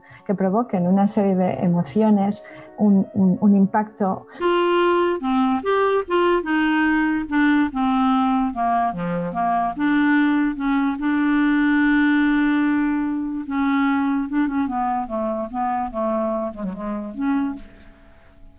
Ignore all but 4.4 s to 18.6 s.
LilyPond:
\new Staff \with { instrumentName = "clarinet" } { \time 4/4 \tempo 4 = 146 f'2 c'4 g'4 | f'4 dis'2 d'4 | c'2 ais4 f4 | ais4 d'2 cis'4 |
d'1~ | d'2 cis'2 | d'8 cis'8 b4 a4 b4 | a4. gis16 fis16 gis4 cis'4 | }